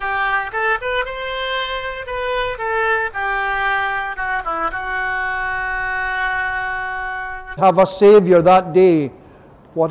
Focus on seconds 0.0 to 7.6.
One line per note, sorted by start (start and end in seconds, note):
0.00 0.51 G4
0.52 0.78 A4
0.81 1.05 B4
1.05 2.06 C5
2.06 2.58 B4
2.58 3.10 A4
3.13 4.16 G4
4.16 4.42 F#4
4.44 4.71 E4
4.71 7.57 F#4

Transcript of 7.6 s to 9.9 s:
have a Savior that day, what